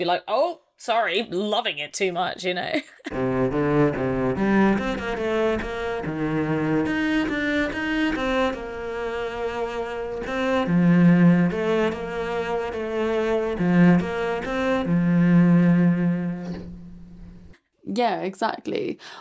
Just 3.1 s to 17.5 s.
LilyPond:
\new Staff \with { instrumentName = "cello" } { \time 4/4 \tempo 4 = 143 c4 d4 c4 g4 | c'8 ais8 a4 ais4 dis4~ | dis4 dis'4 d'4 dis'4 | c'4 ais2.~ |
ais4 c'4 f2 | a4 ais2 a4~ | a4 f4 ais4 c'4 | f1 | }